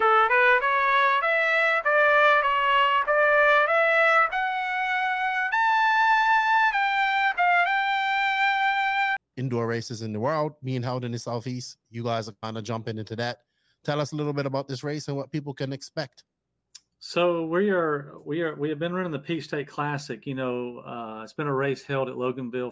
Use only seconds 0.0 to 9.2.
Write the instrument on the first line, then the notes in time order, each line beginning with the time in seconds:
trumpet
0.00 A4
0.29 B4
0.60 C#5
1.21 E5
1.84 D5
2.42 C#5
3.06 D5
3.67 E5
4.31 F#5
5.51 A5
6.72 G5
7.37 F5
7.65 G5